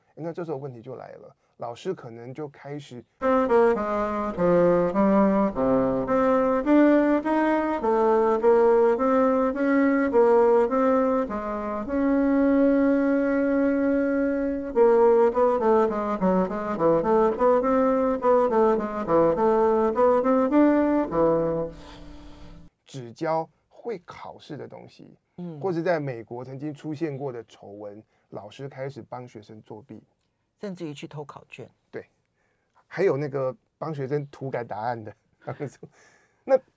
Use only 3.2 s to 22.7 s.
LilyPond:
\new Staff \with { instrumentName = "bassoon" } { \time 4/4 \tempo 4 = 104 c'8 ais8 gis4 f4 g4 | c4 c'4 d'4 dis'4 | a4 ais4 c'4 cis'4 | ais4 c'4 gis4 cis'4~ |
cis'1 | ais4 b8 a8 gis8 fis8 gis8 e8 | a8 b8 c'4 b8 a8 gis8 e8 | a4 b8 c'8 d'4 e4 | }